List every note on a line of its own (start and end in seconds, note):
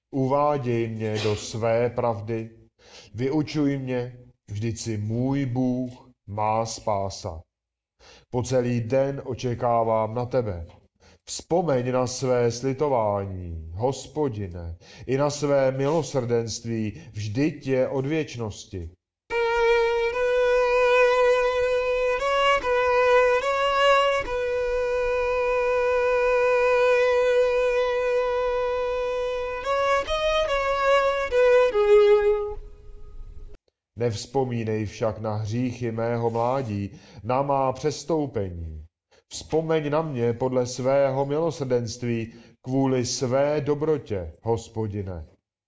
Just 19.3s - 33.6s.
19.30 20.12 A#4
20.12 22.19 B4
22.19 22.60 C#5
22.62 23.41 B4
23.41 24.24 C#5
24.26 29.63 B4
29.63 30.05 C#5
30.07 30.47 D#5
30.47 31.30 C#5
31.30 31.71 B4
31.71 32.54 G#4